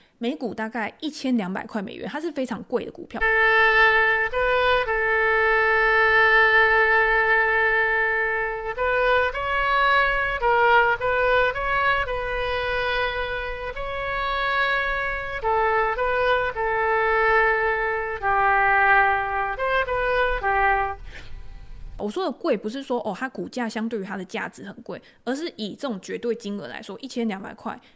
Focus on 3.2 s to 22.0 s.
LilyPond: \new Staff \with { instrumentName = "oboe" } { \time 4/4 \tempo 4 = 108 a'2 b'4 a'4~ | a'1~ | a'2 b'4 cis''4~ | cis''4 ais'4 b'4 cis''4 |
b'2. cis''4~ | cis''2 a'4 b'4 | a'2. g'4~ | g'4. c''8 b'4 g'4 | }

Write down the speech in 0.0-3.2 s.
每股大概一千两百块美元，它是非常贵的股票。